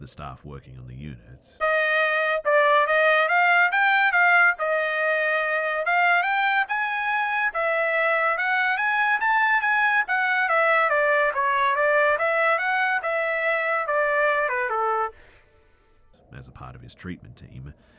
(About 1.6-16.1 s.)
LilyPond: \new Staff \with { instrumentName = "trumpet" } { \time 4/4 \tempo 4 = 142 dis''2 d''4 dis''4 | f''4 g''4 f''4 dis''4~ | dis''2 f''4 g''4 | gis''2 e''2 |
fis''4 gis''4 a''4 gis''4 | fis''4 e''4 d''4 cis''4 | d''4 e''4 fis''4 e''4~ | e''4 d''4. b'8 a'4 | }